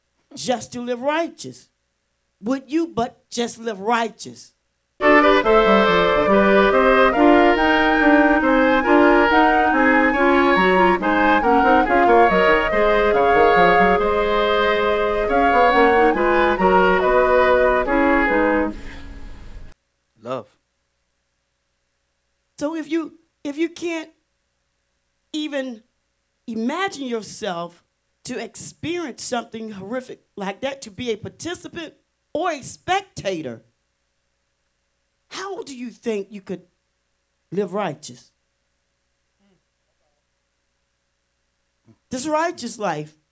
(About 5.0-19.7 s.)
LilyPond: <<
  \new Staff \with { instrumentName = "flute" } { \time 4/4 \tempo 4 = 140 d''4 e''4 d''2 | dis''4 f''4 g''2 | gis''2 fis''4 gis''4~ | gis''4 ais''4 gis''4 fis''4 |
f''4 dis''2 f''4~ | f''4 dis''2. | f''4 fis''4 gis''4 ais''4 | dis''2 cis''4 b'4 | }
  \new Staff \with { instrumentName = "oboe" } { \time 4/4 a'8 b'8 c''2 b'4 | c''4 ais'2. | c''4 ais'2 gis'4 | cis''2 c''4 ais'4 |
gis'8 cis''4. c''4 cis''4~ | cis''4 c''2. | cis''2 b'4 ais'4 | b'2 gis'2 | }
  \new Staff \with { instrumentName = "clarinet" } { \time 4/4 fis'8 g'8 a'2 g'4~ | g'4 f'4 dis'2~ | dis'4 f'4 dis'2 | f'4 fis'8 f'8 dis'4 cis'8 dis'8 |
f'4 ais'4 gis'2~ | gis'1~ | gis'4 cis'8 dis'8 f'4 fis'4~ | fis'2 e'4 dis'4 | }
  \new Staff \with { instrumentName = "bassoon" } { \time 4/4 d'4 a8 g8 f8. d16 g4 | c'4 d'4 dis'4 d'4 | c'4 d'4 dis'4 c'4 | cis'4 fis4 gis4 ais8 c'8 |
cis'8 ais8 fis8 dis8 gis4 cis8 dis8 | f8 fis8 gis2. | cis'8 b8 ais4 gis4 fis4 | b2 cis'4 gis4 | }
>>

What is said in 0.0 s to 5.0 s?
just to live righteous. Would you but just live righteous?